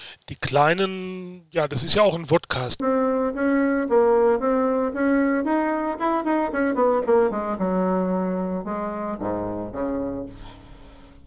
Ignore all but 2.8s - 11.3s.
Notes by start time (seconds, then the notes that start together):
2.80 C4
3.34 C#4
3.89 A#3
4.39 C4
4.93 C#4
5.44 D#4
5.99 E4
6.24 D#4
6.52 C#4
6.74 B3
7.06 A#3
7.30 G#3
7.58 F#3
8.64 G#3
9.19 G#2
9.72 C#3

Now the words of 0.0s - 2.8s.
Die kleinen, ja, das ist ja auch ein Podcast,